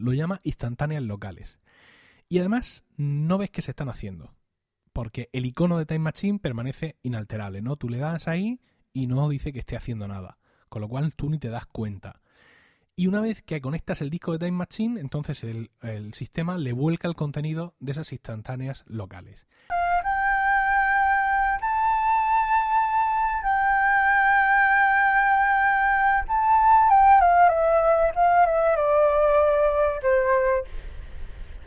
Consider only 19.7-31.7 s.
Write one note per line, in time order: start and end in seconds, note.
19.70 20.01 F5
20.03 21.59 G5
21.60 23.42 A5
23.42 26.24 G5
26.28 26.89 A5
26.89 27.20 G5
27.21 27.48 F5
27.48 28.11 E5
28.15 28.46 F5
28.46 28.75 E5
28.75 30.00 D5
30.02 30.65 C5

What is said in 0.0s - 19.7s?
Lo llama instantáneas locales. Y además no ves qué se están haciendo, porque el icono de Time Machine permanece inalterable, ¿no? Tú le das ahí y no dice que esté haciendo nada, con lo cual tú ni te das cuenta. Y una vez que conectas el disco de Time Machine, entonces el, sistema le vuelca el contenido de esas instantáneas locales.